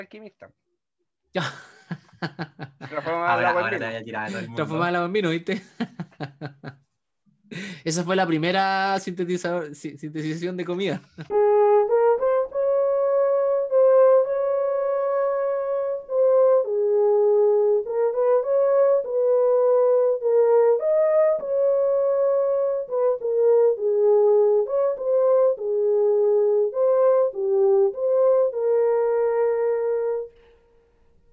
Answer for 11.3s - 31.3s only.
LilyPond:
\new Staff \with { instrumentName = "horn" } { \time 4/4 \tempo 4 = 101 gis'4 ais'8 c''8 cis''2 | c''4 cis''2. | c''4 gis'2 ais'8 b'8 | cis''4 b'2 ais'4 |
dis''4 cis''2~ cis''8 b'8 | ais'4 gis'4. cis''8 c''4 | gis'2 c''4 g'4 | c''4 ais'2. | }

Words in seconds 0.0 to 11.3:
alquimista. Ya. Transformaba el agua en vino. Transformaba el agua en vino, ¿viste? Esa fue la primera sintetización de comida.